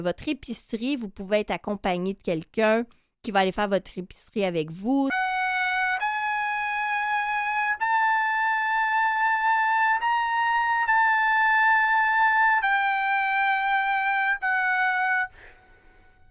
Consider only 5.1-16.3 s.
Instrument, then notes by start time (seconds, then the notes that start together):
trumpet
5.10 F#5
5.99 G#5
7.80 A5
10.01 A#5
10.87 A5
12.62 G5
14.40 F#5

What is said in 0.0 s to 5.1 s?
épicerie. Vous pouvez être accompagné de quelqu'un qui va aller faire votre épicerie avec vous.